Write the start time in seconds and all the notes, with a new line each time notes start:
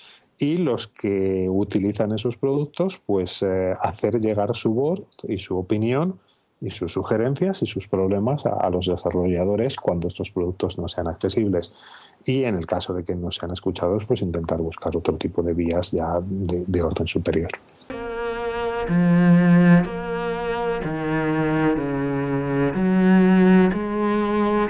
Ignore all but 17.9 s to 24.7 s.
17.90 A#3
18.88 F3
19.84 A#3
20.84 D#3
21.77 C#3
22.73 F#3
23.72 G#3